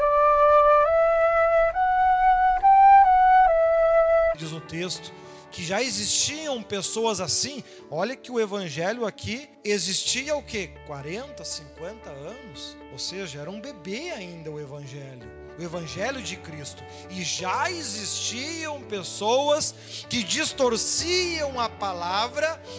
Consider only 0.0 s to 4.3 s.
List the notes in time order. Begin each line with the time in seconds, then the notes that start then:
0.00 D5
0.84 E5
1.72 F#5
2.62 G5
3.04 F#5
3.47 E5